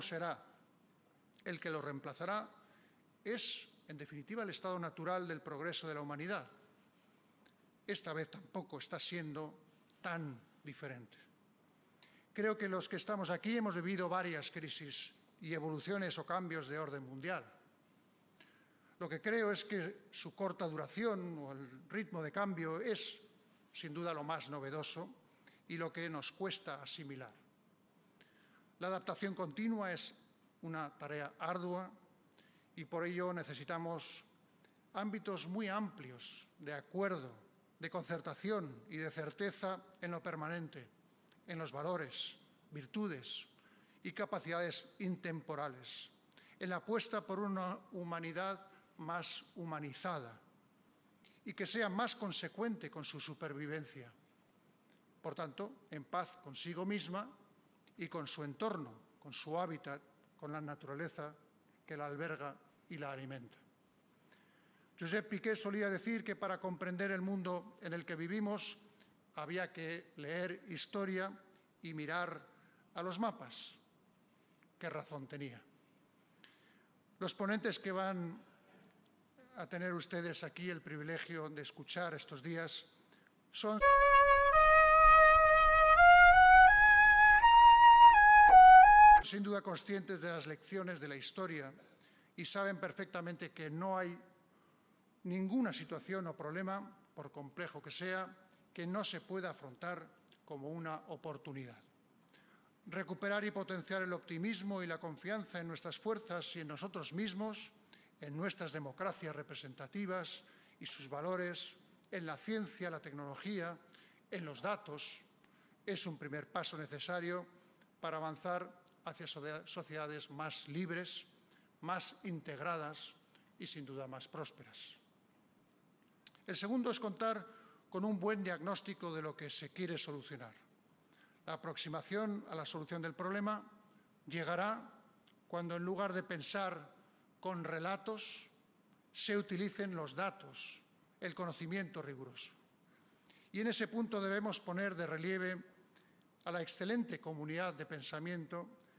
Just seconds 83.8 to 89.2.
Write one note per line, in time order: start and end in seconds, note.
83.80 84.52 C#5
84.52 85.96 D#5
85.96 86.32 F5
86.32 86.67 F#5
86.67 87.39 G#5
87.41 88.13 A#5
88.13 88.49 G#5
88.50 88.82 F#5
88.82 89.19 G#5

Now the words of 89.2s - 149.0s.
sin duda conscientes de las lecciones de la historia y saben perfectamente que no hay ninguna situación o problema, por complejo que sea, que no se pueda afrontar como una oportunidad. Recuperar y potenciar el optimismo y la confianza en nuestras fuerzas y en nosotros mismos, en nuestras democracias representativas y sus valores, en la ciencia, la tecnología, en los datos, es un primer paso necesario para avanzar hacia sociedades más libres, más integradas y sin duda más prósperas. El segundo es contar con un buen diagnóstico de lo que se quiere solucionar. La aproximación a la solución del problema llegará cuando en lugar de pensar con relatos, se utilicen los datos, el conocimiento riguroso. Y en ese punto debemos poner de relieve a la excelente comunidad de pensamiento